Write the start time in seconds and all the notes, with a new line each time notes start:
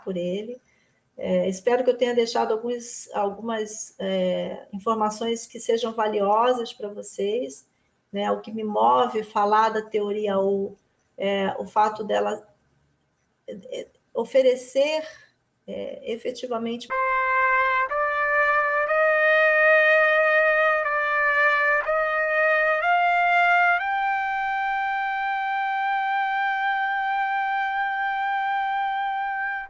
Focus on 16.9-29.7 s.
16.90 C5
17.90 D5
18.87 D#5
20.83 D5
21.85 D#5
22.81 F5
23.79 G5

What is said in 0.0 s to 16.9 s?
por ele. É, espero que eu tenha deixado alguns, algumas é, informações que sejam valiosas para vocês, né, o que me move falar da teoria ou é, o fato dela é, oferecer é, efetivamente